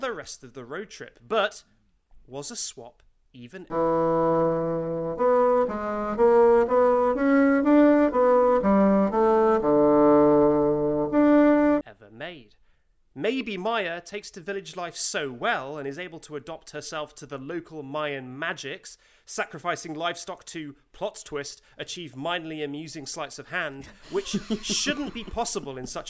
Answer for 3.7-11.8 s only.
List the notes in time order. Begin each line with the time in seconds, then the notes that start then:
3.70 E3
5.16 B3
5.68 G#3
6.16 A#3
6.67 B3
7.14 C#4
7.63 D4
8.11 B3
8.62 G3
9.11 A3
9.61 D3
11.11 D4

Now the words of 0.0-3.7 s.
the rest of the road trip. But was a swap even